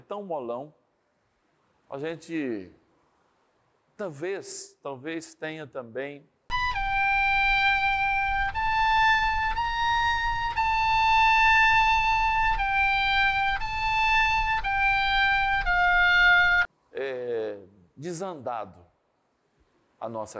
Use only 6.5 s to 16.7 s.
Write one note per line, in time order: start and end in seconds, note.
6.50 6.74 B5
6.74 8.52 G5
8.54 9.55 A5
9.55 10.55 A#5
10.55 12.57 A5
12.57 13.59 G5
13.60 14.61 A5
14.63 15.65 G5
15.65 16.65 F5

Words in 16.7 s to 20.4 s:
é, desandado a nossa